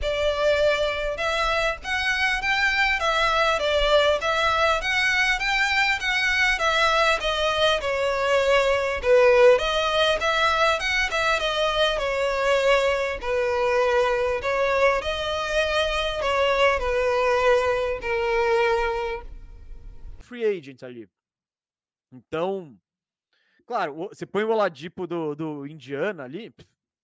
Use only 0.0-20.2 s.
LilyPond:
\new Staff \with { instrumentName = "violin" } { \time 4/4 \tempo 4 = 100 d''2 e''4 fis''4 | g''4 e''4 d''4 e''4 | fis''4 g''4 fis''4 e''4 | dis''4 cis''2 b'4 |
dis''4 e''4 fis''8 e''8 dis''4 | cis''2 b'2 | cis''4 dis''2 cis''4 | b'2 ais'2 | }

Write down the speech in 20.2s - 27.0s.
free agent ali. Então, claro, você põe o Oladipo do, do Indiana ali,